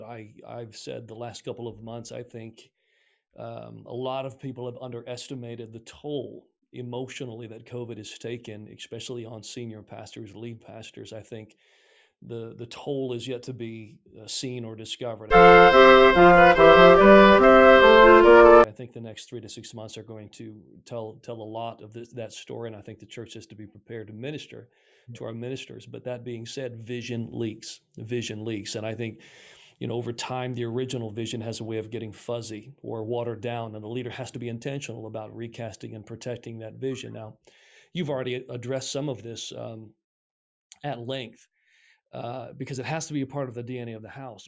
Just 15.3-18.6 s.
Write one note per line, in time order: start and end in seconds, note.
15.30 15.71 F3
15.30 15.72 A4
15.30 16.34 C5
15.30 15.72 F5
15.71 16.13 C4
15.71 16.14 G4
15.71 16.14 E5
16.14 16.56 F3
16.14 16.56 F4
16.14 16.56 F5
16.36 16.54 B4
16.54 16.76 E3
16.54 18.02 G4
16.54 16.96 C5
16.54 16.96 E5
16.76 16.97 F3
16.96 17.37 G3
16.96 17.41 B4
16.96 17.38 D5
17.37 17.79 C4
17.37 18.23 C5
17.37 17.80 E5
17.80 18.23 A3
17.80 18.22 C5
18.02 18.64 F4
18.23 18.64 A#3
18.23 18.43 A#4
18.23 18.64 D5
18.43 18.64 A4